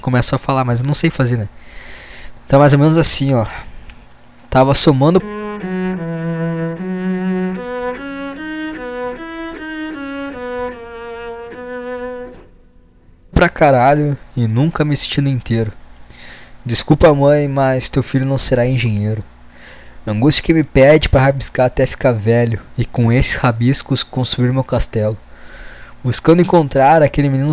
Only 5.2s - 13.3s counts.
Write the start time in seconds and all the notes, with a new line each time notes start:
5.20 G#3
5.62 F#3
5.97 E3
6.78 F#3
7.55 B3
7.97 C#4
8.36 D#4
8.76 B3
9.16 E4
9.57 D#4
9.93 C#4
10.32 B3
10.72 A#3
11.54 B3